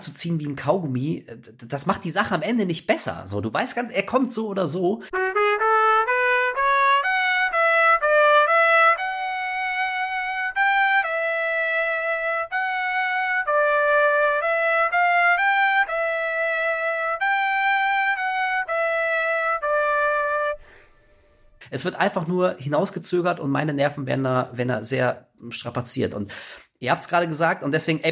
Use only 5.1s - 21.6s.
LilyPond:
\new Staff \with { instrumentName = "trumpet" } { \time 4/4 \tempo 4 = 124 fis'8 gis'8 a'4 b'4 cis''4 | fis''4 e''4 d''4 e''4 | fis''2.~ fis''16 g''8.~ | g''16 e''2. fis''8.~ |
fis''4~ fis''16 d''2 e''8.~ | e''16 f''4 g''4 e''4.~ e''16~ | e''4 g''2 fis''4 | e''2 d''2 | }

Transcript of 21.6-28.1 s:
Es wird einfach nur hinausgezögert und meine Nerven werden da, werden da sehr strapaziert. Und Ihr habt es gerade gesagt und deswegen, ey,